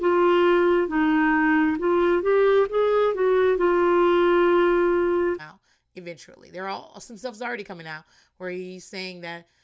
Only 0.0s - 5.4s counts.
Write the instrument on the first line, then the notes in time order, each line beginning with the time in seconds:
clarinet
0.00 F4
0.87 D#4
1.78 F4
2.22 G4
2.69 G#4
3.14 F#4
3.57 F4